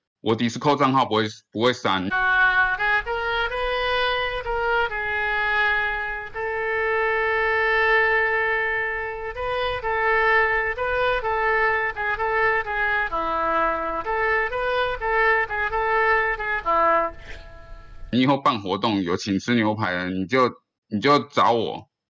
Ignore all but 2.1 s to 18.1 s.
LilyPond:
\new Staff \with { instrumentName = "oboe" } { \time 4/4 \tempo 4 = 128 fis'4. gis'8 ais'4 b'4~ | b'4 ais'4 gis'2~ | gis'4 a'2.~ | a'2.~ a'8 b'8~ |
b'8 a'2 b'4 a'8~ | a'4 gis'8 a'4 gis'4 e'8~ | e'4. a'4 b'4 a'8~ | a'8 gis'8 a'4. gis'8 e'4 | }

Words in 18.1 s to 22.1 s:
你以后办活动有请吃牛排的，你就你就找我，